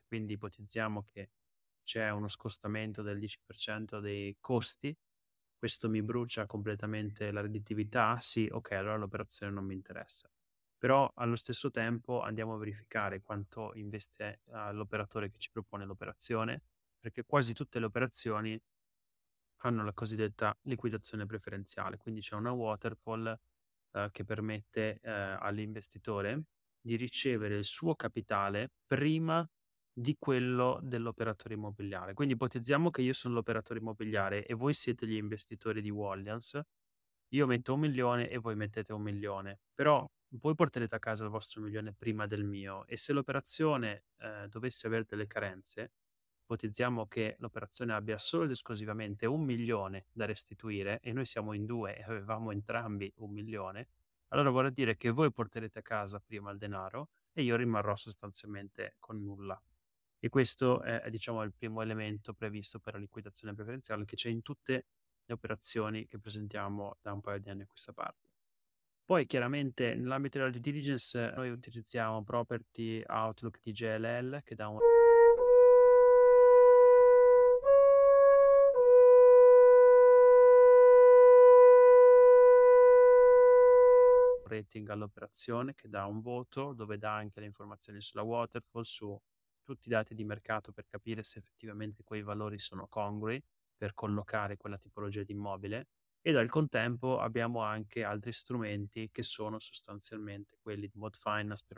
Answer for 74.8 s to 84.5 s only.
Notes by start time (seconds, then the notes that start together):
74.80 A#4
75.37 B4
77.63 C#5
78.74 B4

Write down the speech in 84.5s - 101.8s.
rating all'operazione, che dà un voto, dove dà anche le informazioni sulla waterfall, su tutti i dati di mercato per capire se effettivamente quei valori sono congrui per collocare quella tipologia di immobile. E dal contempo abbiamo anche altri strumenti che sono sostanzialmente quelli di Mod Finance per